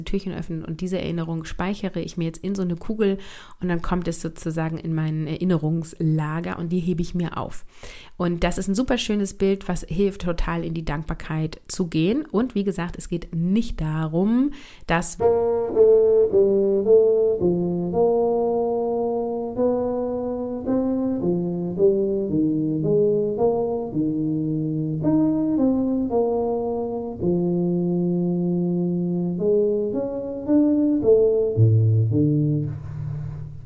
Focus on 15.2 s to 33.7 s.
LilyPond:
\new Staff \with { instrumentName = "tuba" } { \time 4/4 \tempo 4 = 110 ais4 a4 g4 a4 | f4 ais2. | b2 c'4 f4 | g4 dis4 gis4 ais4 |
dis2 dis'4 c'4 | ais2 f2~ | f2 gis4 cis'4 | d'4 a4 a,4 d4 | }